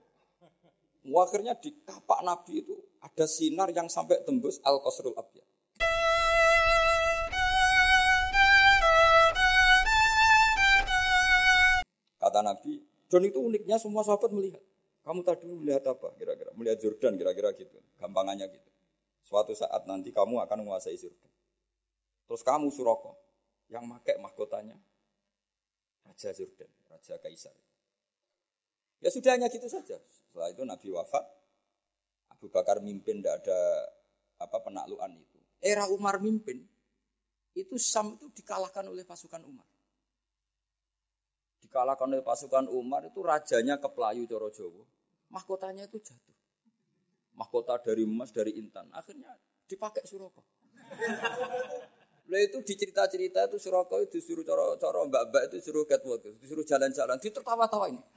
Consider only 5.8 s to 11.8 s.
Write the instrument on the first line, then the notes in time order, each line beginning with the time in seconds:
violin
5.80 E5
7.31 F#5
8.32 G5
8.81 E5
9.35 F#5
9.85 A5
10.56 G5
10.87 F#5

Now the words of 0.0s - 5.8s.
Akhirnya di kapak Nabi itu ada sinar yang sampai tembus Al-Qasrul Abiyah.